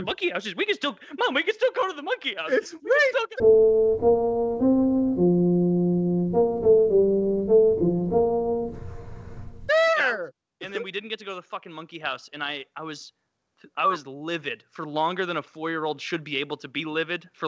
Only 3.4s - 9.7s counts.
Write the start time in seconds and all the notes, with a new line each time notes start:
3.40 A3
4.01 A#3
4.59 C4
5.16 F3
6.33 A#3
6.63 A3
6.89 G3
7.48 A3
7.80 F3
8.11 A#3